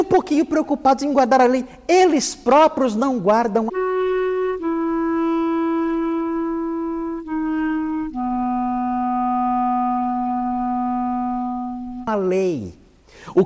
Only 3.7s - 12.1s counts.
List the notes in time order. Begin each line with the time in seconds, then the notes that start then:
3.70 F#4
4.59 E4
7.23 D#4
8.10 B3